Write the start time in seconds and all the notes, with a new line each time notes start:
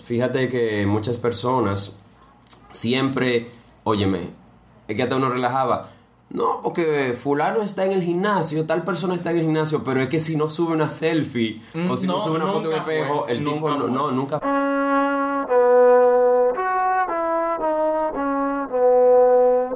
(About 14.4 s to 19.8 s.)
14.42 C#4
15.47 B3
16.55 F#4
17.08 E4
17.59 D#4
18.15 C#4
18.69 B3